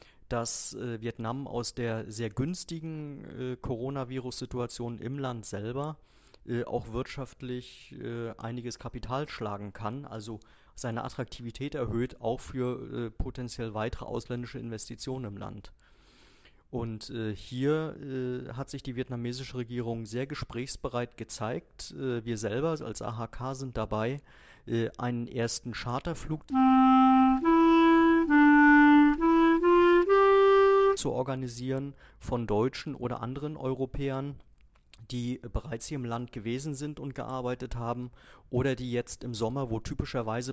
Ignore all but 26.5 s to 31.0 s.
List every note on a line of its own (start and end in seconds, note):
26.50 27.40 C4
27.40 28.26 E4
28.26 29.15 D4
29.17 29.59 E4
29.59 30.04 F4
30.05 30.95 G4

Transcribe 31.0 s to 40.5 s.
zu organisieren von Deutschen oder anderen Europäern, die bereits hier im Land gewesen sind und gearbeitet haben oder die jetzt im Sommer, wo typischerweise